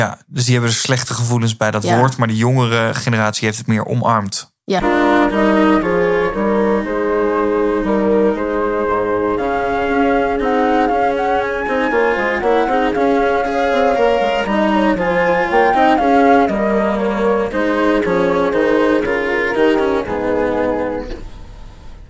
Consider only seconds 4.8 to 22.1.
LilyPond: <<
  \new Staff \with { instrumentName = "flute" } { \time 4/4 \tempo 4 = 118 ais'4 dis''4 cis''2 | c''2 ais'4 c''4~ | c''4 f''2 fis''4 | f''8 fis''8 gis''2 fis''4 |
f''2. ais''4 | gis''4 g''4 f''4 dis''4 | cis''4 c''4 cis''4 c''4 | ais'2 gis'2 | }
  \new Staff \with { instrumentName = "horn" } { \time 4/4 f'4 ais'4 gis'4 ais'4 | gis'2 ais'4 gis'4~ | gis'1~ | gis'2 cis''8 c''8 cis''8 gis'8~ |
gis'4 cis''2 dis''8 cis''8 | c''4 cis''8 dis''8 gis'4 ais'4~ | ais'4 gis'2.~ | gis'4 g'4 dis'2 | }
  \new Staff \with { instrumentName = "cello" } { \time 4/4 d'4 dis'4 f'4 dis'4~ | dis'1~ | dis'4 cis'2 dis'4 | cis'4. dis'8 f'4 e'8 dis'8 |
cis'4 gis'4 ais'4 dis'4 | f'4. dis'8 cis'4 ais4~ | ais4 dis'4 cis'4 dis'4 | f'4 dis'8 cis'8 b2 | }
  \new Staff \with { instrumentName = "bassoon" } { \time 4/4 gis4 g4 f4 g4 | gis2 g4 gis4 | gis,4 cis4 cis'4 c'4 | cis'4. c'8 ais8 gis8 ais8 c'8 |
cis'4. c'8 ais8 gis8 g4 | f4 ais8 c'8 cis'4 g4~ | g4 gis4 f4 dis4 | cis4 dis4 gis,2 | }
>>